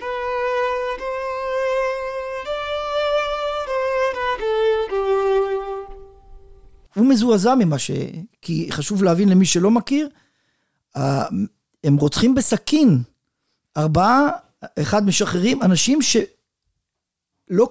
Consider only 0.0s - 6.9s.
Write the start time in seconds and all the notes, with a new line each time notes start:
0.00 B4
0.98 C5
2.45 D5
3.66 C5
4.14 B4
4.39 A4
4.89 G4